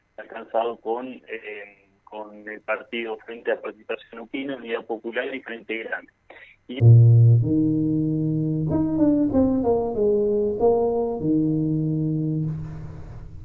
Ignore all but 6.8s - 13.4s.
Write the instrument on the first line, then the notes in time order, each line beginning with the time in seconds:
tuba
6.80 A#2
7.42 D#3
8.70 D#4
8.98 D4
9.32 C4
9.63 A#3
9.94 G#3
10.59 A#3
11.20 D#3